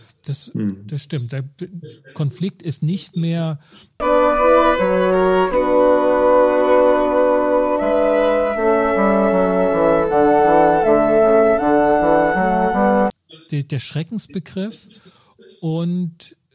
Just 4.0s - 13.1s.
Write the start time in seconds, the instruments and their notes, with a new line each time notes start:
4.00 bassoon B3, horn D4, violin B4, flute D5
4.39 horn E4
4.77 bassoon F#3, horn F#4, flute C#5
5.12 violin A#4
5.49 bassoon B3, horn D4, violin F#4, flute B4
7.78 bassoon G#3, violin B4, flute E5
8.55 bassoon A3, horn C#4, violin A4
8.95 bassoon G3
9.31 bassoon F#3
9.72 bassoon E3
10.08 bassoon D3, horn D4, flute F#5
10.44 bassoon E3
10.82 bassoon D3, horn A3, flute E5
11.21 bassoon C#3
11.58 bassoon D3, horn D4, flute F#5
12.00 bassoon E3
12.34 bassoon F#3, horn A3
12.73 bassoon G3, horn B3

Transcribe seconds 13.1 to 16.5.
der, der Schreckensbegriff. Und